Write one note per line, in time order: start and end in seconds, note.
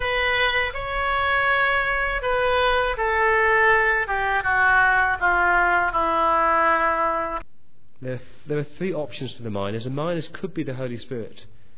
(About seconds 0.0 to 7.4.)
0.00 0.73 B4
0.73 2.22 C#5
2.22 2.96 B4
2.97 4.07 A4
4.07 4.43 G4
4.43 5.17 F#4
5.20 5.92 F4
5.92 7.40 E4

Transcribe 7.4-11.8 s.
There, there are three options for the minas. The minas could be the Holy Spirit.